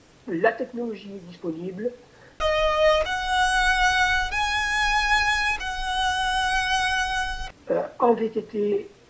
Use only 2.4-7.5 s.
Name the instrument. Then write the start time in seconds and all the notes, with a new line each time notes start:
violin
2.40 D#5
3.05 F#5
4.31 G#5
5.60 F#5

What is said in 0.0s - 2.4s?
la technologie est disponible,